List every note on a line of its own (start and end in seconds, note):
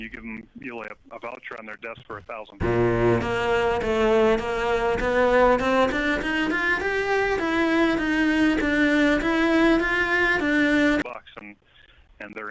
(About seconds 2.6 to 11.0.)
2.61 3.21 A#2
3.21 3.81 A#3
3.82 4.38 A3
4.38 4.98 A#3
5.00 5.59 B3
5.59 5.89 C4
5.91 6.21 D4
6.22 6.50 D#4
6.50 6.80 F4
6.80 7.39 G4
7.39 7.98 E4
7.98 8.58 D#4
8.60 9.20 D4
9.21 9.80 E4
9.80 10.40 F4
10.40 11.00 D4